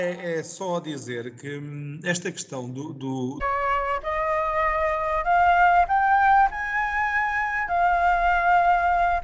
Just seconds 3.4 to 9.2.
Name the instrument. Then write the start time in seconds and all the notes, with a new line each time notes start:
flute
3.40 C#5
4.02 D#5
5.24 F5
5.88 G5
6.50 G#5
7.67 F5